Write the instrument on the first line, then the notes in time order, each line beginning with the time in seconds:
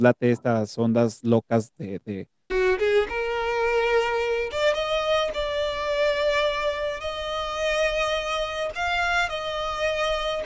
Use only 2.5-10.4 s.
violin
2.50 F#4
2.79 G#4
3.08 A#4
4.51 D5
4.74 D#5
5.34 D5
7.00 D#5
8.75 F5
9.29 D#5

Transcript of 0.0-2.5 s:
late estas ondas locas de, de-